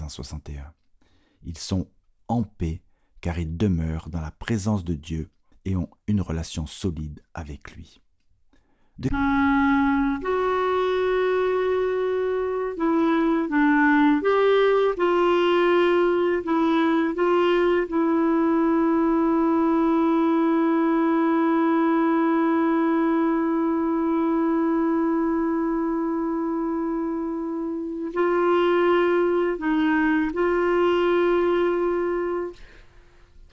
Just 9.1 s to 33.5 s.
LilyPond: \new Staff \with { instrumentName = "clarinet" } { \time 4/4 \tempo 4 = 82 cis'4. fis'2~ fis'8~ | fis'4 e'4 d'4 g'4 | f'2 e'4 f'4 | e'1~ |
e'1~ | e'1~ | e'2 f'2 | dis'4 f'2. | }